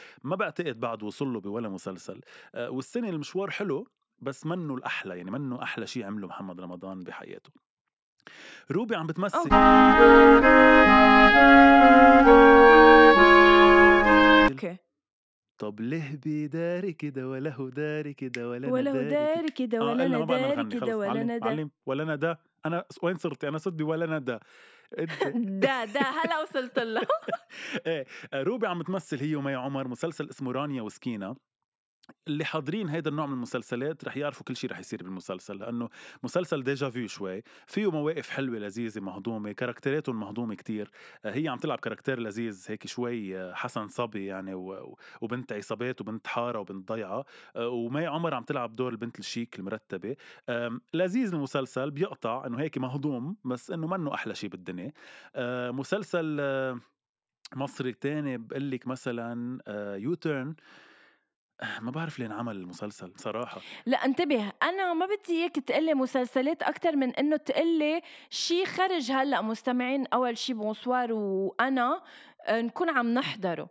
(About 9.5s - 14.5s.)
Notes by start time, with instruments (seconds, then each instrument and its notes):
9.50 bassoon G#3, clarinet C4, oboe D#4, flute G#4
9.96 bassoon A#3, clarinet C#4
10.40 bassoon C4, clarinet D#4, oboe G#4, flute D#5
10.85 bassoon G#3, clarinet C4
11.32 clarinet C#4, bassoon C#4, flute F5
11.78 bassoon C4
12.22 bassoon A#3, oboe C#5, flute G5
12.68 clarinet D#4
13.13 bassoon G#3, clarinet F4, flute G#5
14.04 clarinet D#4, oboe C5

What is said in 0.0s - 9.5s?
ما بعتقد بعد وصل له بولا مسلسل. آه، والسنة المشوار حلو بس منه الأحلى يعني منه أحلى شيء عمله محمد رمضان بحياته. روبي عم بتمثل.